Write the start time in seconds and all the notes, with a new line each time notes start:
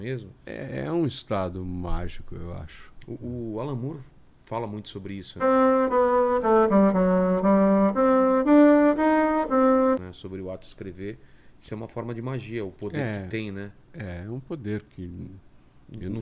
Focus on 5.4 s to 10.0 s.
5.40 C4
5.89 B3
6.42 A3
6.69 G3
6.93 F#3
7.42 G3
7.94 C4
8.45 D4
8.96 D#4
9.49 C4